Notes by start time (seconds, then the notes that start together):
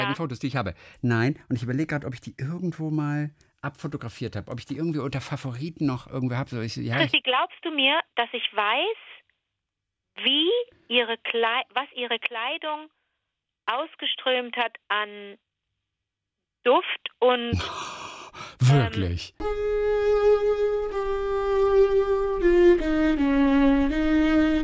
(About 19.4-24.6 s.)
19.40 G#4
20.91 G4
22.41 F4
22.79 D#4
23.17 C#4
23.90 D#4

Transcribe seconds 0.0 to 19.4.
beiden Fotos, die ich habe? Nein. Und ich überlege gerade, ob ich die irgendwo mal abfotografiert habe. Ob ich die irgendwie unter Favoriten noch irgendwo habe. So, ich, ja, Christi, glaubst du mir, dass ich weiß, wie ihre Kle was ihre Kleidung ausgeströmt hat an Duft und Wirklich?